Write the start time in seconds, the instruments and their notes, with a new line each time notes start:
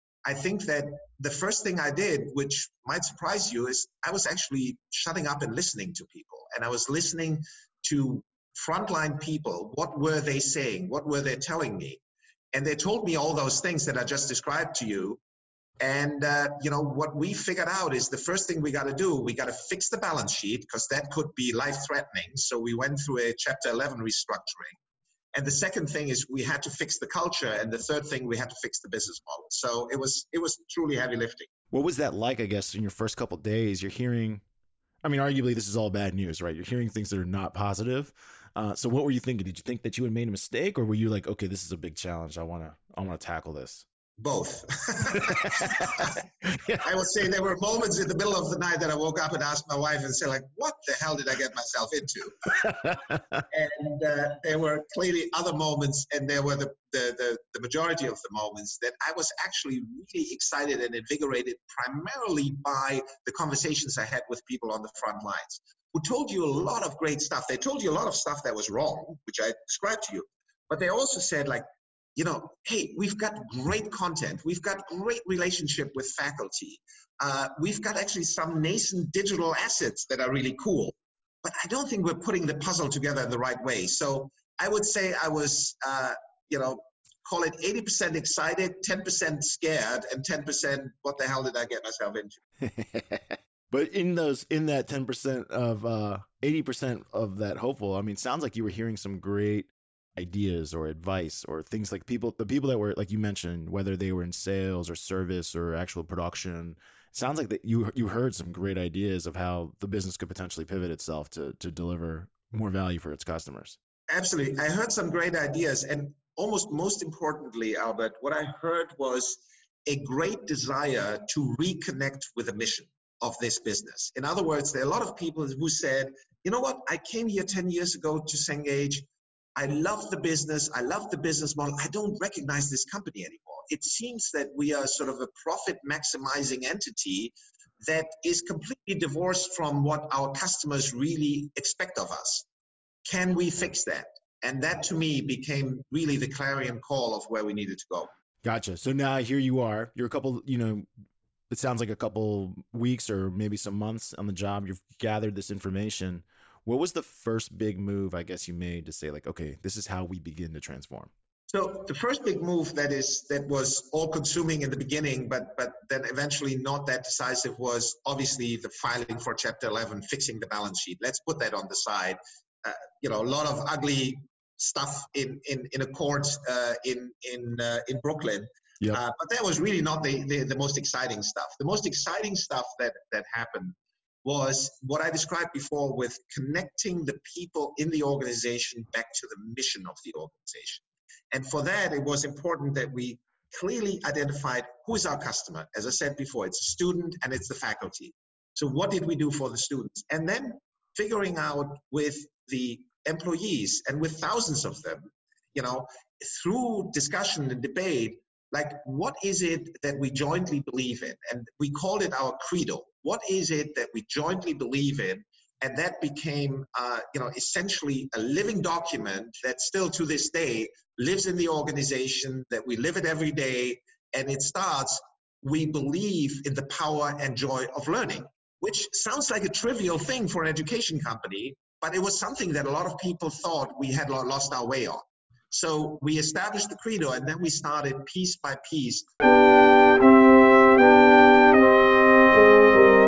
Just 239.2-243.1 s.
239.20 tuba B3, trombone D4, horn G4, trumpet G5
240.00 tuba C4, trombone C4, trumpet E5
240.77 tuba B3, trombone D4, trumpet G5
241.52 tuba C4, trombone C4, trumpet D#5
242.33 tuba G#3, horn G#4
242.73 tuba G3, horn A#4